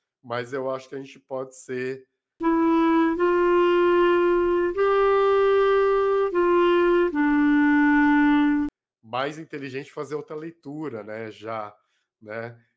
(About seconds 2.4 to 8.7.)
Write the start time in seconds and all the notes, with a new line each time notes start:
2.40 E4
3.16 F4
4.74 G4
6.32 F4
7.11 D4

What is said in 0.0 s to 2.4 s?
mas eu acho que a gente pode ser